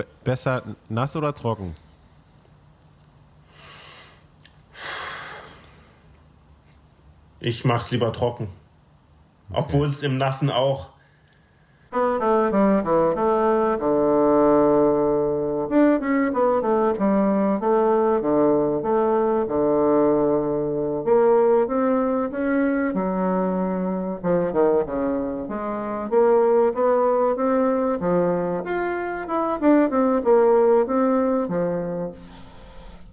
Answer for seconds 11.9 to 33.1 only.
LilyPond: \new Staff \with { instrumentName = "bassoon" } { \time 4/4 \tempo 4 = 95 b8 a8 g8 e8 a4 d4~ | d2 d'8 cis'8 b8 a8 | g4 a4 d4 a4 | d2~ d8 ais4 c'8~ |
c'8 cis'4 fis2 f8 | dis8 cis4 gis4 ais4 b8~ | b8 c'4 f4 f'4 e'8 | d'8 c'8 ais4 c'4 f4 | }